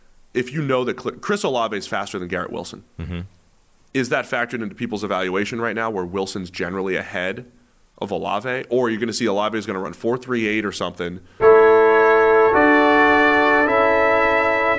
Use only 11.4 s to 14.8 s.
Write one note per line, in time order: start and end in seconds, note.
11.40 12.52 A3
11.40 12.52 E4
11.40 14.78 A4
11.40 12.54 C#5
12.52 13.66 D4
12.52 13.65 F#4
12.52 13.67 D5
13.66 14.78 C#4
13.66 14.78 E4
13.66 14.78 E5